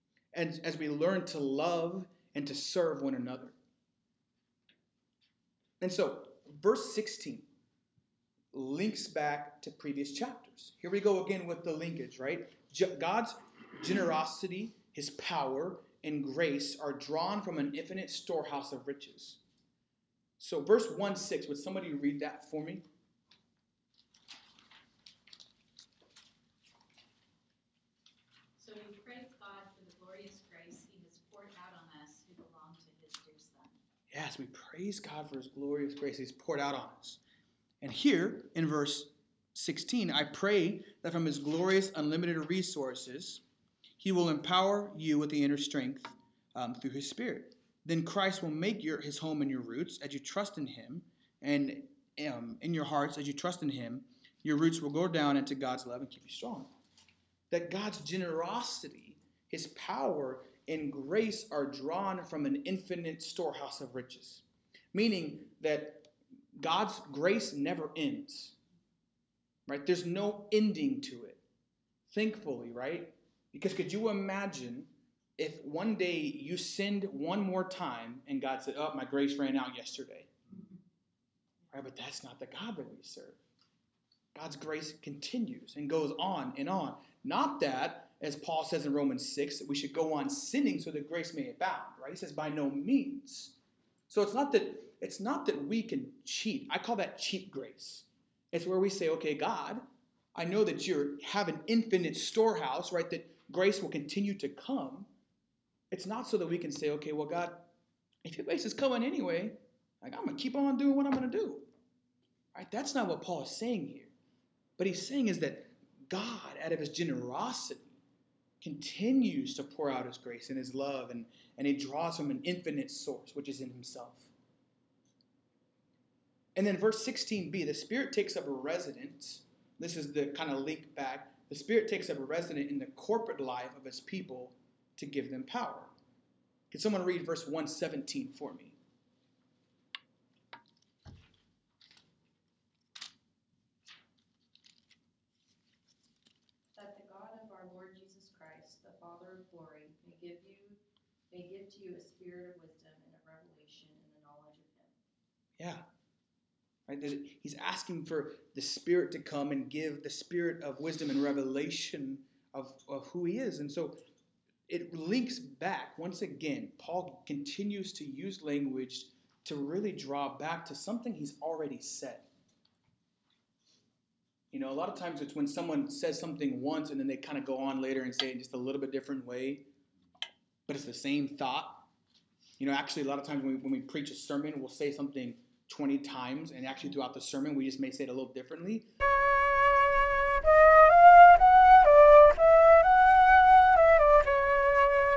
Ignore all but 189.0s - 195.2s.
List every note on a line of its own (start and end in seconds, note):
189.00 190.42 C#5
190.43 190.89 D#5
190.89 191.37 F5
191.38 191.84 F#5
191.84 192.32 D5
192.37 192.82 E5
192.82 193.76 F#5
193.76 193.98 E5
193.98 194.22 D5
194.25 195.17 C#5